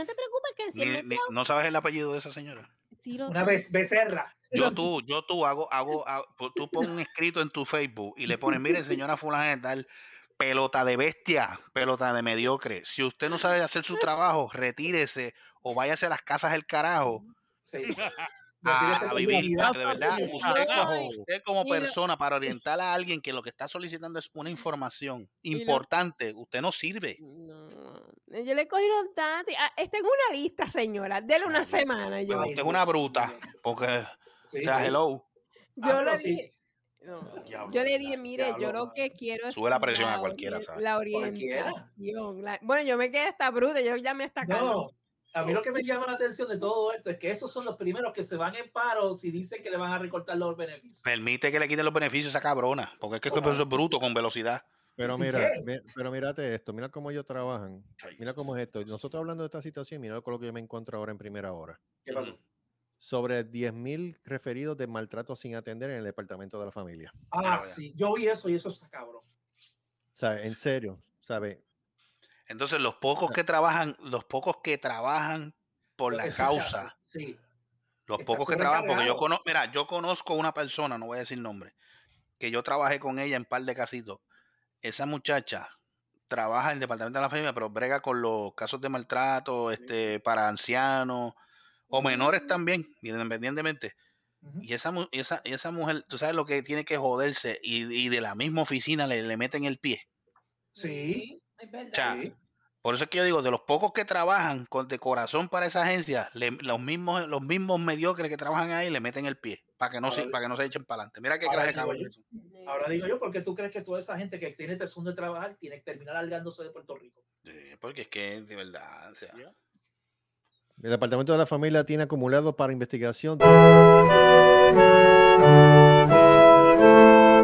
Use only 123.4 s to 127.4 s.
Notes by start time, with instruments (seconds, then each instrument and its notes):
123.40 double bass E3, horn G#4, saxophone B4, clarinet E5
124.07 double bass B3, horn F#4, clarinet D5
124.73 double bass F#3, saxophone A4, clarinet C#5
125.40 double bass D3, clarinet D5
126.08 double bass G#3, horn E4, saxophone B4, clarinet E5
126.77 double bass A3, saxophone A4, clarinet C5